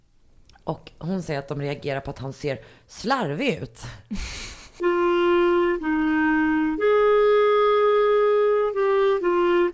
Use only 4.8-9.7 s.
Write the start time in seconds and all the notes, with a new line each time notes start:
4.80 F4
5.79 D#4
6.78 G#4
8.73 G4
9.20 F4